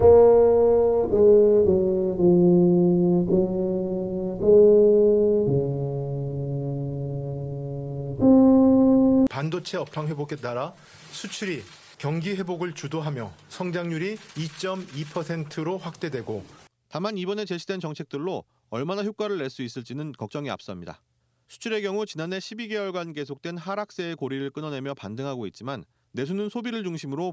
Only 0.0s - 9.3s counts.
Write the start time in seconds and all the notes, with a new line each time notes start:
0.00 A#3
1.11 G#3
1.65 F#3
2.18 F3
3.30 F#3
4.41 G#3
5.46 C#3
8.20 C4